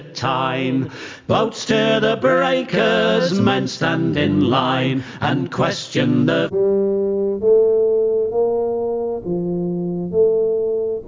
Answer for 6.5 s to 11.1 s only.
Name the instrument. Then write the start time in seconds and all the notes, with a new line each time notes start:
tuba
6.50 G3
7.40 A3
8.31 A#3
9.24 F3
10.11 A3